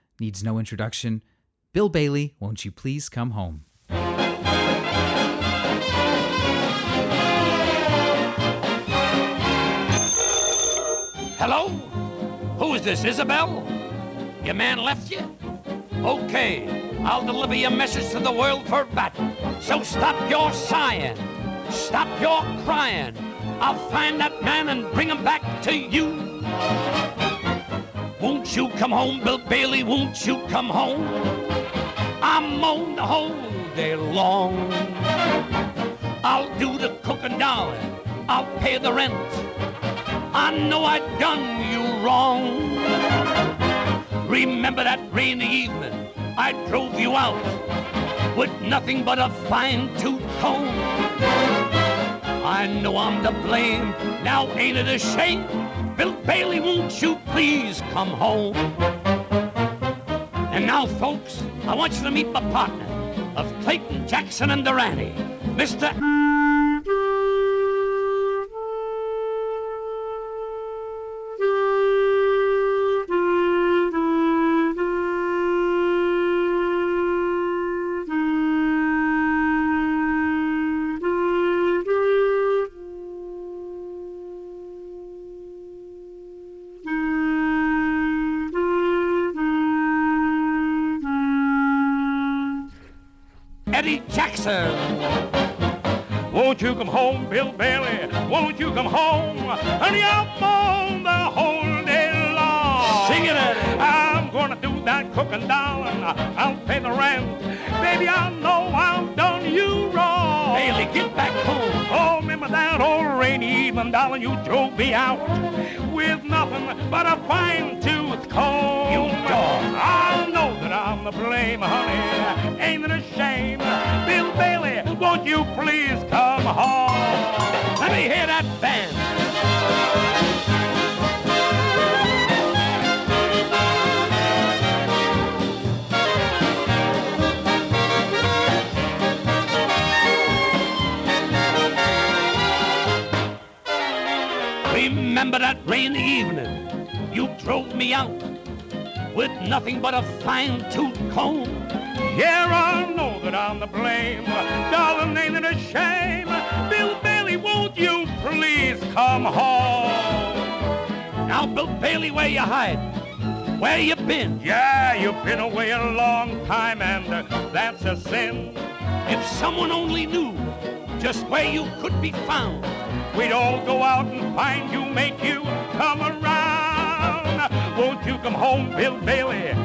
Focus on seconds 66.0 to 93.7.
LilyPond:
\new Staff \with { instrumentName = "clarinet" } { \time 4/4 \tempo 4 = 72 d'4 g'2 a'4~ | a'2~ a'8 g'4.~ | g'8 f'4 e'4 f'4.~ | f'2~ f'8 dis'4.~ |
dis'2 f'4 g'4 | f'1~ | f'4 dis'2 f'4 | dis'2 cis'2 | }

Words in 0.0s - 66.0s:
needs no introduction. Bill Bailey, won't you please come home? Hello? Who is this, Isabel? Your man left you? Okay, I'll deliver your message to the world for battle. So stop your sighing, stop your crying. I'll find that man and bring him back to you. Won't you come home, Bill Bailey? Won't you come home? I'm on the whole day long. I'll do the cooking, darling. I'll pay the rent. I know I done you wrong. Remember that rainy evening I drove you out with nothing but a fine tooth comb. I know I'm to blame. Now ain't it a shame? Bill Bailey, won't you please come home? And now, folks, I want you to meet my partner of Clayton Jackson and Durante, Mr.